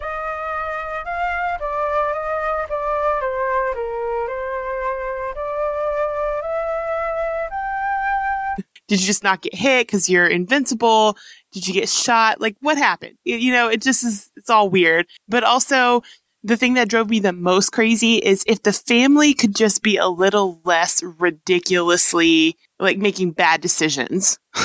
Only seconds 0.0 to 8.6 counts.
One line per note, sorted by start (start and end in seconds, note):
0.00 1.04 D#5
1.04 1.58 F5
1.59 2.13 D5
2.13 2.66 D#5
2.69 3.20 D5
3.20 3.74 C5
3.74 4.27 A#4
4.27 5.34 C5
5.34 6.41 D5
6.41 7.48 E5
7.50 8.57 G5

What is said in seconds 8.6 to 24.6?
Did you just not get hit because you're invincible? Did you get shot? Like what happened? You know, it just is, it's all weird. But also the thing that drove me the most crazy is if the family could just be a little less ridiculously like making bad decisions.